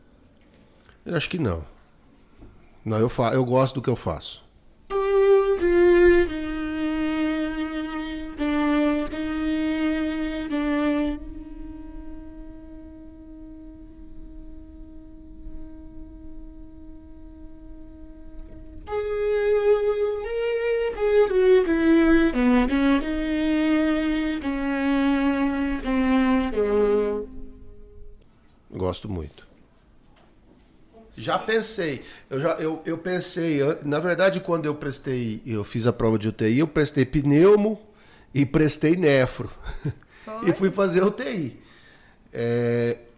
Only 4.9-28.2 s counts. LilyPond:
\new Staff \with { instrumentName = "viola" } { \time 4/4 \tempo 4 = 86 g'4 f'4 dis'2~ | dis'4 d'4 dis'2 | d'4 dis'2.~ | dis'1~ |
dis'1 | gis'2 ais'4 gis'8 fis'8 | e'4 b8 cis'8 dis'2 | cis'2 c'4 gis4 | }